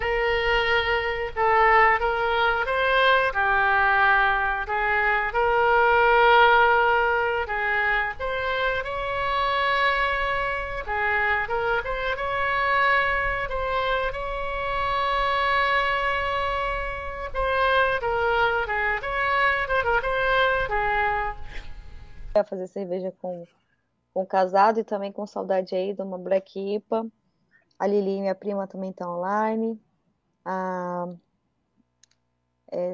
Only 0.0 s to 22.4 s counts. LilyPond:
\new Staff \with { instrumentName = "oboe" } { \time 4/4 \tempo 4 = 90 ais'2 a'4 ais'4 | c''4 g'2 gis'4 | ais'2.~ ais'16 gis'8.~ | gis'16 c''4 cis''2~ cis''8.~ |
cis''16 gis'4 ais'8 c''8 cis''4.~ cis''16~ | cis''16 c''4 cis''2~ cis''8.~ | cis''2 c''4 ais'4 | gis'8 cis''4 c''16 ais'16 c''4 gis'4 | }